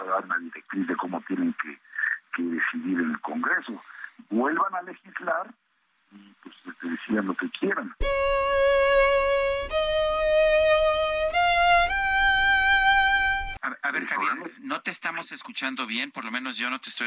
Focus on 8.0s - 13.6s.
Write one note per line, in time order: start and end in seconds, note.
8.02 9.68 C#5
9.70 11.33 D#5
11.33 11.88 F5
11.89 13.55 G5